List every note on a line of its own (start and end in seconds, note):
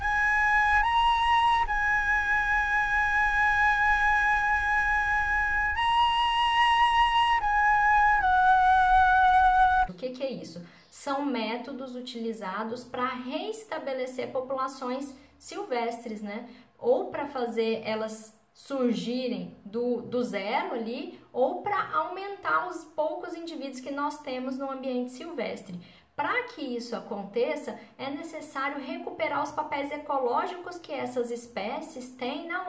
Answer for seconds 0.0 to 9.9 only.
0.00 0.82 G#5
0.82 1.64 A#5
1.67 5.75 G#5
5.75 7.39 A#5
7.40 8.20 G#5
8.20 9.85 F#5